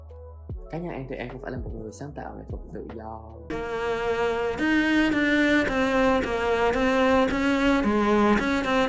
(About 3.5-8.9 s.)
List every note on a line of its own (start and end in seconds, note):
3.50 4.58 A#3
4.58 5.12 D#4
5.12 5.66 D4
5.68 6.22 C4
6.24 6.74 A#3
6.74 7.28 C4
7.31 7.83 C#4
7.83 8.37 G#3
8.38 8.64 C#4
8.64 8.89 C4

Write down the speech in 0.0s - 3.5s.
Cá nhân em thì em không phải là một người sáng tạo nghệ thuật tự do